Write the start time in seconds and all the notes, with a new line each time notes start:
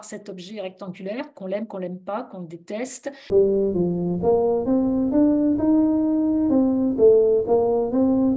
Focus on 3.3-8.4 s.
3.30 G3
3.73 F3
4.22 A#3
4.65 C4
5.11 D4
5.58 D#4
6.49 C4
6.98 A3
7.47 A#3
7.91 C4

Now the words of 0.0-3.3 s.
cet objet rectangulaire, qu'on l'aime, qu'on l'aime pas, qu'on déteste,